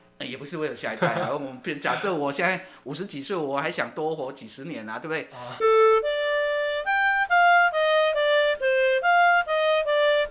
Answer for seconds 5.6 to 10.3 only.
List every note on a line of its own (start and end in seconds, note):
5.60 6.02 A4
6.02 6.85 D5
6.85 7.27 G5
7.29 7.71 F5
7.72 8.14 D#5
8.14 8.57 D5
8.60 9.02 C5
9.02 9.44 F5
9.46 9.85 D#5
9.85 10.27 D5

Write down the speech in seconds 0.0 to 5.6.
也不是为了下一代啊， 我们假设我现在五十几岁，我还想多活几十年啊，对不对？